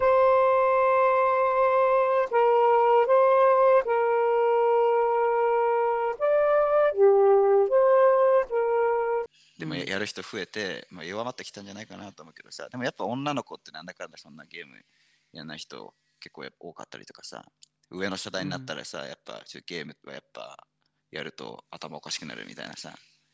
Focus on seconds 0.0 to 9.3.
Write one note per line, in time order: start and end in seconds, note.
0.00 2.28 C5
2.30 3.06 A#4
3.06 3.83 C5
3.85 6.15 A#4
6.19 6.92 D5
6.92 7.69 G4
7.69 8.45 C5
8.49 9.26 A#4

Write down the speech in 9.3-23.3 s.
でもうんややる人増えて、まあ、弱まってきたんじゃないかなと思うけどさ、でもやっぱ女の子ってなんだかんだそんなゲームやんない人結構多かったりとかさ、上の世代になったらさ、やっぱちょゲームはやっぱやると頭おかしくなるみたいなさ、